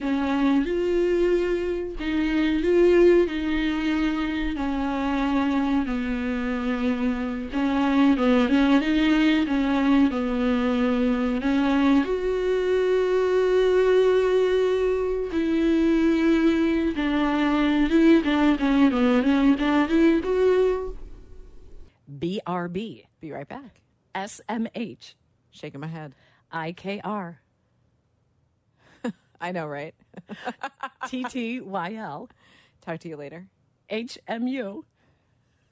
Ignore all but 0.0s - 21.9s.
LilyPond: \new Staff \with { instrumentName = "viola" } { \time 4/4 \tempo 4 = 92 cis'4 f'2 dis'4 | f'4 dis'2 cis'4~ | cis'4 b2~ b8 cis'8~ | cis'8 b8 cis'8 dis'4 cis'4 b8~ |
b4. cis'4 fis'4.~ | fis'2.~ fis'8 e'8~ | e'2 d'4. e'8 | d'8 cis'8 b8 cis'8 d'8 e'8 fis'4 | }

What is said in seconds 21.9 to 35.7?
BRB. Be right back. SMH. Shaking my head. IKR. I know, right? TTYL. Talk to you later. HMU.